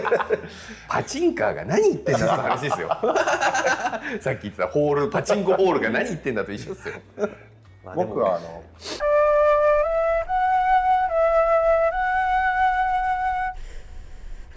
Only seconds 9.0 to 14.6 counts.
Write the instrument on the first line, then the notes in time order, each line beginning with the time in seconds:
flute
9.00 D5
9.82 E5
10.26 F#5
11.09 E5
11.90 F#5